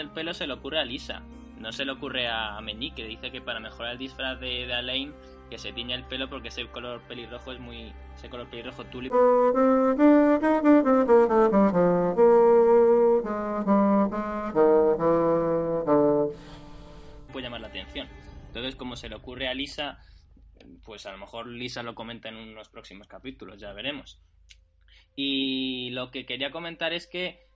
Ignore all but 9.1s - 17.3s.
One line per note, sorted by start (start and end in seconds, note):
9.10 9.52 B3
9.52 9.96 C4
9.96 10.40 D4
10.41 10.62 D#4
10.62 10.84 D4
10.84 11.05 C4
11.06 11.27 A#3
11.27 11.49 A3
11.51 11.72 G3
11.72 12.15 F3
12.15 13.23 A#3
13.23 13.65 G#3
13.65 14.08 G3
14.10 14.53 G#3
14.53 14.97 D#3
14.98 15.85 E3
15.85 16.28 D3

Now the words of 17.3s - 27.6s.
puede llamar la atención. Entonces como se le ocurre a Lisa, pues a lo mejor Lisa lo comenta en unos próximos capítulos, ya veremos. Y lo que quería comentar es que